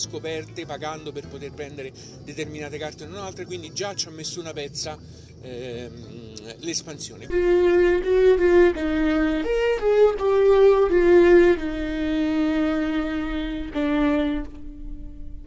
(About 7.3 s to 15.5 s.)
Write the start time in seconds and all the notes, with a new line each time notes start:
7.30 F4
8.03 F#4
8.37 F4
8.75 D#4
9.44 A#4
9.79 G#4
10.18 G4
10.89 F4
11.57 D#4
13.73 D4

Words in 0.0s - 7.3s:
scoperte pagando per poter prendere determinate carte e non altre quindi già ci ha messo una pezza ehm, l'espansione.